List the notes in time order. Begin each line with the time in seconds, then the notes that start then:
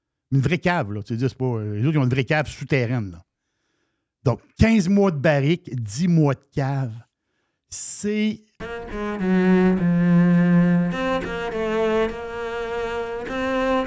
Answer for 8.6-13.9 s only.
8.60 A#3
8.91 G#3
9.19 F#3
9.78 F3
10.91 C4
11.24 A#3
11.52 A3
12.09 A#3
13.28 C4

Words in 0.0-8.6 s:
Une vraie cave, là. Tu sais, c'est pas, euh, les autres, ils ont une vraie cave souterraine. Donc, 15 mois de barrique, 10 mois de cave. C'est